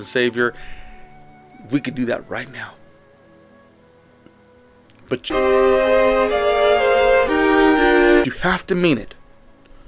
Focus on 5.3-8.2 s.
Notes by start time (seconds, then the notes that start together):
5.30 C4 G4 C5 D#5
5.81 G#4
6.29 A#3 D5 F5
6.78 C5
7.26 D#4 G4 A#4 G5
7.76 D4 F4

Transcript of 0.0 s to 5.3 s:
and Savior, we could do that right now. But